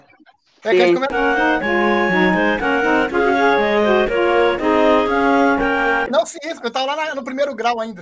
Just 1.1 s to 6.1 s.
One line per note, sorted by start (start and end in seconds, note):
1.10 1.60 A#3
1.10 1.36 C#4
1.10 1.35 A#4
1.10 1.61 F#5
1.35 1.61 D#4
1.35 1.59 C5
1.60 2.08 G#3
1.60 2.10 F4
1.60 2.34 C#5
1.60 2.59 G#5
2.08 2.33 F#3
2.08 2.58 D#4
2.33 2.58 G#3
2.33 2.59 C5
2.58 2.84 A#3
2.58 2.82 C#4
2.58 3.10 A#4
2.58 3.09 F#5
2.82 3.09 C4
2.82 3.07 D#4
3.10 3.56 C#4
3.10 3.22 F4
3.10 3.32 G#4
3.10 3.58 F5
3.22 3.35 F#4
3.32 3.83 G#4
3.32 3.81 C#5
3.56 4.06 G#3
3.56 4.08 D#5
3.83 4.08 F#4
3.83 4.08 C5
4.08 4.59 A#3
4.08 4.58 F4
4.08 4.57 A#4
4.08 4.58 C#5
4.58 5.06 C4
4.58 5.08 D#4
4.58 5.57 G#4
4.58 5.08 D#5
5.06 5.55 C#4
5.06 6.06 C#4
5.06 5.58 F5
5.57 6.06 A#3
5.57 6.06 A#4
5.57 6.06 G5